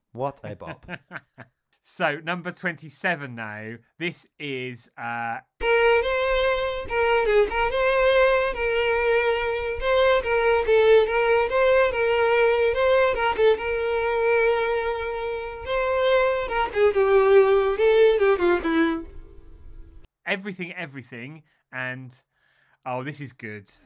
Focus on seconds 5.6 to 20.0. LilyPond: \new Staff \with { instrumentName = "violin" } { \time 4/4 \tempo 4 = 143 ais'4 c''2 ais'4 | gis'8 ais'8 c''2 ais'4~ | ais'2 c''4 ais'4 | a'4 ais'4 c''4 ais'4~ |
ais'4 c''4 ais'8 a'8 ais'4~ | ais'1 | c''2 ais'8 gis'8 g'4~ | g'4 a'4 g'8 f'8 e'4 | }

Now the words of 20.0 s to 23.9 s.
everything, everything, and oh, this is good.